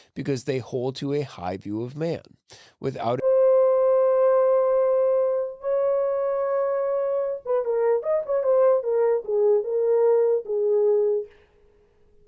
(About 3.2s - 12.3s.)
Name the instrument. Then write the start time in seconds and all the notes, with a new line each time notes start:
horn
3.20 C5
5.60 C#5
7.45 B4
7.64 A#4
8.02 D#5
8.25 C#5
8.43 C5
8.83 A#4
9.24 G#4
9.63 A#4
10.45 G#4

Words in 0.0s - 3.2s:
because they hold to a high view of man. Without